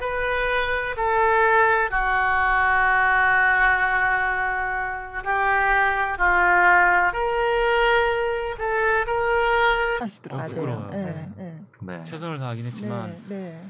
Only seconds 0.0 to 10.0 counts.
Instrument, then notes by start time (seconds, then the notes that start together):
oboe
0.00 B4
0.96 A4
1.90 F#4
5.24 G4
6.18 F4
7.13 A#4
8.58 A4
9.06 A#4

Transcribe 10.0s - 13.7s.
하시더라고요. 어, 부끄러워요. 네, 네. 네. 최선을 다하긴 했지만 네, 네.